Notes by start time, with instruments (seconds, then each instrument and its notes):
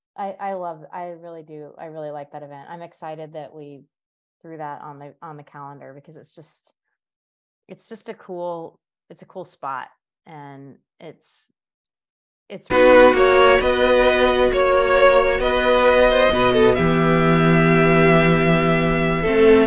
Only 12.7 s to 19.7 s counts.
12.70 cello B3, viola D#4, violin F#4 B4
13.13 cello A#3, viola F#4, violin C#5
13.59 cello B3, violin B4 D#5
14.52 cello A#3, violin C#5
15.39 cello B3, violin B4 D#5
16.10 violin C5
16.30 cello B2, viola B3, violin B4
16.53 violin A4
16.74 cello E3, violin G4 E5
19.21 cello A3, viola C4, violin A4